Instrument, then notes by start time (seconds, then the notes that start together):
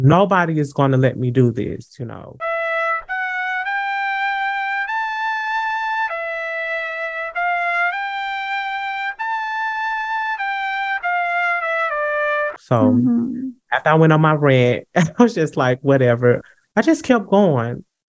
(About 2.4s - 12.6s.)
trumpet
2.40 E5
3.08 F#5
3.64 G5
4.87 A5
6.09 E5
7.35 F5
7.91 G5
9.18 A5
10.38 G5
11.02 F5
11.61 E5
11.90 D5